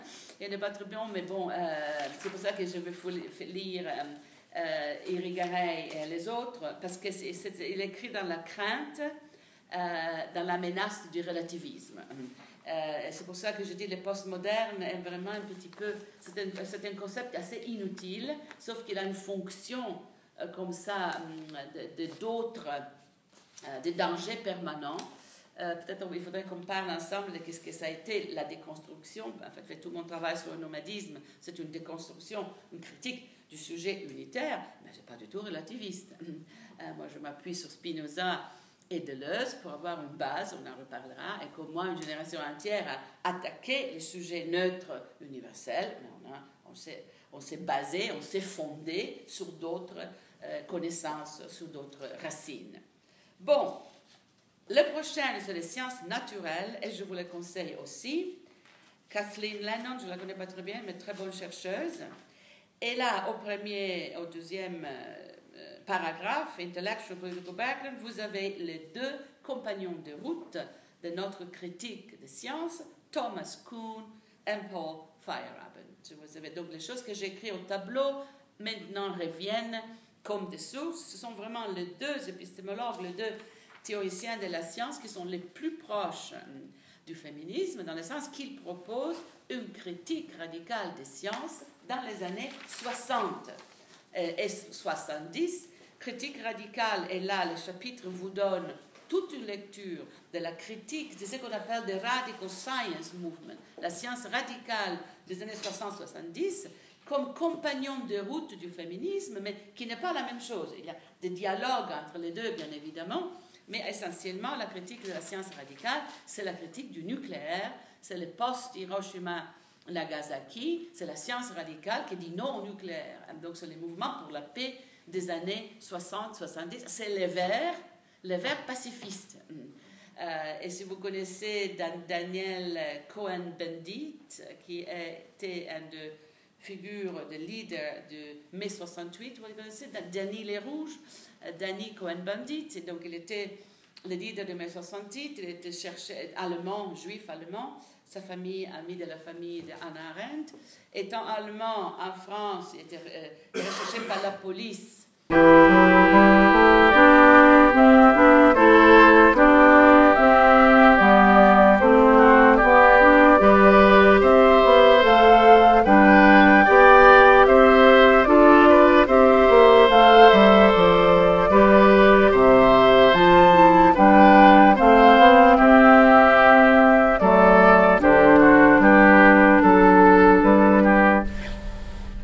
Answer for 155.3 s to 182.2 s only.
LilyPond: <<
  \new Staff \with { instrumentName = "flute" } { \time 4/4 \tempo 4 = 74 b'2 d''4 e''4 | c''4 d''4 e''4 d''4 | c''4 d''2 e''4 | f''4 g''2 e''4 |
d''4 e''4 f''8 e''8 d''4~ | d''4 e''4 a''4 g''4 | f''4 e''2 d''4 | c''4 b'4 a'4 b'4 | }
  \new Staff \with { instrumentName = "oboe" } { \time 4/4 g'1 | a'4 g'2.~ | g'8 fis'8 g'4 b'4 c''4~ | c''4 b'4 d''4 c''4 |
a'8 b'8 c''2. | b'4 c''2 b'4 | c''4 g'2 a'4 | g'8 fis'8 g'4 a'4. g'8 | }
  \new Staff \with { instrumentName = "clarinet" } { \time 4/4 e'2 d'4 c'8 d'8 | e'4 d'4 c'4 b4 | c'4 b8 d'8 g'2 | a'4 d'4 g'2 |
f'4 g'4 a'2 | g'2 f'8 e'8 d'4 | c'2. a4 | d'1 | }
  \new Staff \with { instrumentName = "bassoon" } { \time 4/4 e8 fis8 g8 a8 b4 c'8 b8 | a4 b4 c'4 g4 | a4 b4 g4 c'8 b8 | a4 g4 b4 c'4 |
d'4 c'8 ais8 a8 g8 f4 | g4 c4 f4 g4 | a8 b8 c'2 fis4 | d4 g4 fis4 g4 | }
>>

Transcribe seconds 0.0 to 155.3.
il n'est pas très bon, mais bon, euh, c'est pour ça que je vais lire euh, euh, et les autres, parce qu'il écrit dans la crainte, euh, dans la menace du relativisme. c'est pour ça que je dis le postmoderne est vraiment un petit peu. C'est un, concept assez inutile, sauf qu'il a une fonction comme ça d'autres, de, de, dangers permanents. Euh, peut-être il faudrait qu'on parle ensemble de ce que ça a été la déconstruction. En fait, tout mon travail sur le nomadisme, c'est une déconstruction, une critique du sujet unitaire, mais je pas du tout relativiste. Euh, moi, je m'appuie sur Spinoza et Deleuze pour avoir une base, on en reparlera, et qu'au moins une génération entière a attaqué les sujets neutres universels, mais on, on s'est basé, on s'est fondé sur d'autres euh, connaissances, sur d'autres racines. Bon, le prochain, c'est les sciences naturelles, et je vous le conseille aussi. Kathleen Lennon, je ne la connais pas très bien, mais très bonne chercheuse. Et là, au premier, au deuxième euh, euh, paragraphe, Intellectual Political Background, vous avez les deux compagnons de route de notre critique des sciences, Thomas Kuhn et Paul Feyerabend. Vous avez donc les choses que j'écris au tableau maintenant reviennent comme des sources. Ce sont vraiment les deux épistémologues, les deux théoriciens de la science qui sont les plus proches euh, du féminisme, dans le sens qu'ils proposent une critique radicale des sciences dans les années 60 euh, et 70. Critique radicale, et là, le chapitre vous donne toute une lecture de la critique de ce qu'on appelle le radical science movement, la science radicale des années 60-70, comme compagnon de route du féminisme, mais qui n'est pas la même chose. Il y a des dialogues entre les deux, bien évidemment, mais essentiellement, la critique de la science radicale, c'est la critique du nucléaire, c'est le post-Hiroshima-Nagasaki, c'est la science radicale qui dit non au nucléaire. Donc, c'est les mouvements pour la paix des années 60-70. C'est les Verts, les Verts pacifistes. Euh, et si vous connaissez Daniel Cohen-Bendit, qui était un de figures de leader de mai 68, vous connaissez, Danny Les Rouges, Danny Cohen-Bendit, donc il était le leader de mai 68, il était cherché, allemand, juif allemand, sa famille, ami de la famille d'Anna Arendt. Étant allemand en France, il était euh, recherché par la police.